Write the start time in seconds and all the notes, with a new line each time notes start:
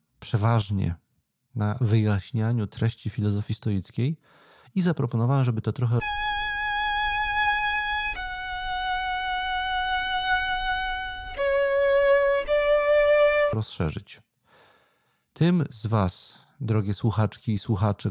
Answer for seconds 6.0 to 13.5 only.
6.00 G#5
8.15 F#5
11.37 C#5
12.47 D5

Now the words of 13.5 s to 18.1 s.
rozszerzyć. Tym z Was, drogie słuchaczki i słuchacze,